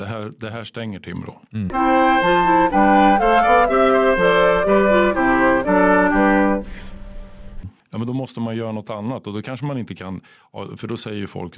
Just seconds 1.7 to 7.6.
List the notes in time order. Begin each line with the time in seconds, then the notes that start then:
1.70 C4 E4 C5 G5
2.21 F3 F4 A5
2.44 E4
2.69 G3 D4 B4 G5
3.17 A3 A4 C5 F5
3.42 B3 D5
3.66 C4 G4 E5
3.93 C5
4.16 F3 A4 D5
4.64 G3 G4 B4
4.89 F4
5.12 C3 E4 G4 C5
5.63 F#3 D4 A4 D5
6.10 G3 G4 B4